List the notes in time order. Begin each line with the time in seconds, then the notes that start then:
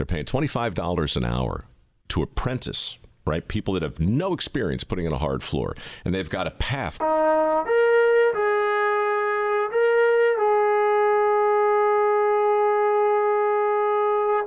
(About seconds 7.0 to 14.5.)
7.00 D#4
7.65 A#4
8.34 G#4
9.71 A#4
10.37 G#4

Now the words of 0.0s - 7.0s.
paying $25 an hour to apprentice right? People that have no experience putting in a hard floor, and they've got a path